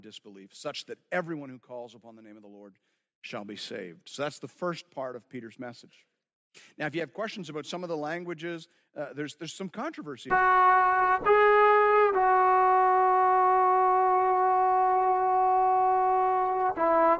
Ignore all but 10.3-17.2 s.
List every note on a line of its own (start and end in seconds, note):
10.30 11.21 F#4
11.25 12.13 G#4
12.13 16.75 F#4
16.76 17.19 E4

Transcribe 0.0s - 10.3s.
disbelief, such that everyone who calls upon the name of the Lord shall be saved. So that's the first part of Peter's message. Now, if you have questions about some of the languages, uh, there's, there's some controversy